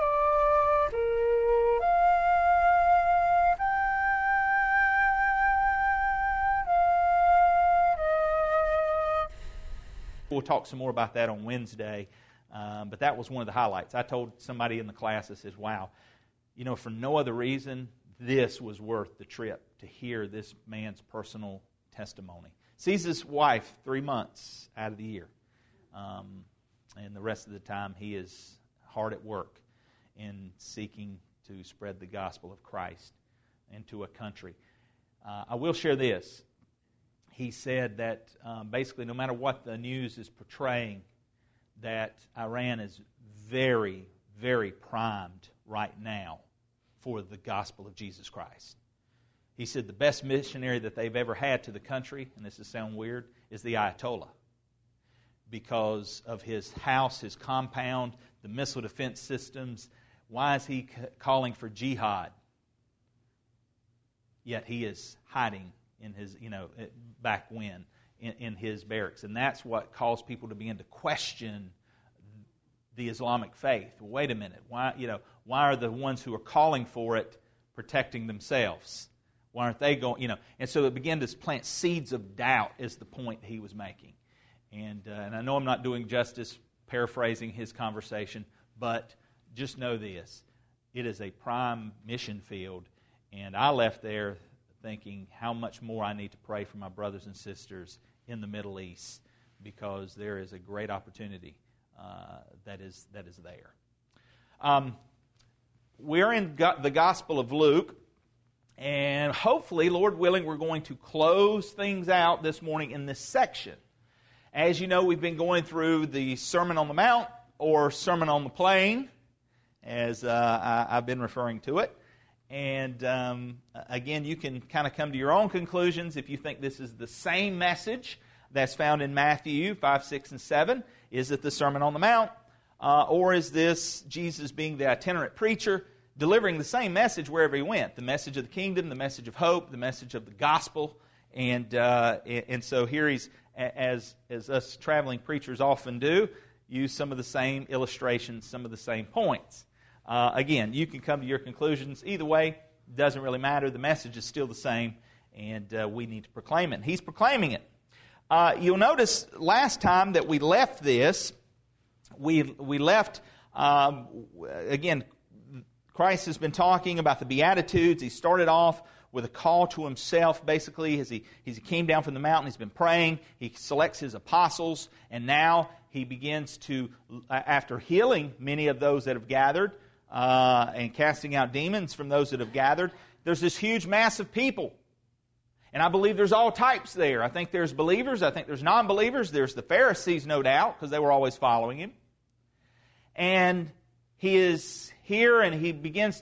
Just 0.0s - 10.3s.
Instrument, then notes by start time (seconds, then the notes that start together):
flute
0.00 D5
0.91 A#4
1.79 F5
3.58 G5
6.65 F5
7.96 D#5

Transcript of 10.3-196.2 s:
we'll talk some more about that on Wednesday. Um, but that was one of the highlights. I told somebody in the class, I says, wow, you know, for no other reason, this was worth the trip to hear this man's personal testimony. Sees his wife three months out of the year. Um, and the rest of the time, he is hard at work in seeking to spread the gospel of Christ into a country. Uh, I will share this. He said that um, basically, no matter what the news is portraying, that Iran is very, very primed right now for the gospel of Jesus Christ. He said the best missionary that they've ever had to the country, and this is sound weird, is the Ayatollah. Because of his house, his compound, the missile defense systems. Why is he calling for jihad? Yet he is hiding in his, you know, eh, back when in, in his barracks. And that's what caused people to begin to question the Islamic faith. Wait a minute. Why, you know, why are the ones who are calling for it protecting themselves? Why aren't they going? You know, and so it began to plant seeds of doubt. Is the point he was making, and uh, and I know I'm not doing justice paraphrasing his conversation, but just know this: it is a prime mission field, and I left there thinking how much more I need to pray for my brothers and sisters in the Middle East because there is a great opportunity uh, that is that is there. Um, we're in the Gospel of Luke, and hopefully, Lord willing, we're going to close things out this morning in this section. As you know, we've been going through the Sermon on the Mount or Sermon on the Plain, as uh, I, have been referring to it. And um, again, you can kind of come to your own conclusions if you think this is the same message that's found in Matthew 5, 6, and 7. Is it the Sermon on the Mount? Uh, or is this Jesus being the itinerant preacher, delivering the same message wherever he went? The message of the kingdom, the message of hope, the message of the gospel. And, uh, and so here he's, as, as us traveling preachers often do, use some of the same illustrations, some of the same points. Uh, again, you can come to your conclusions either way. Doesn't really matter. The message is still the same, and uh, we need to proclaim it. He's proclaiming it. Uh, you'll notice last time that we left this, we, we left, um, again, Christ has been talking about the Beatitudes. He started off with a call to himself, basically, as he, as he came down from the mountain. He's been praying. He selects his apostles, and now he begins to, after healing many of those that have gathered uh, and casting out demons from those that have gathered, there's this huge mass of people. And I believe there's all types there. I think there's believers. I think there's non believers. There's the Pharisees, no doubt, because they were always following him. And he is here and he begins